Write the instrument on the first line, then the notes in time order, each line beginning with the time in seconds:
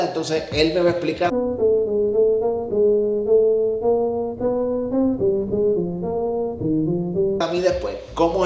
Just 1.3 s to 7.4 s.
tuba
1.30 B3
1.58 A3
1.86 G#3
2.13 A3
2.41 A#3
2.70 G#3
3.25 A3
3.81 A#3
4.40 B3
4.91 C4
5.19 G3
5.50 G#3
5.75 F3
6.02 A#3
6.60 D#3
6.86 F3
7.14 G3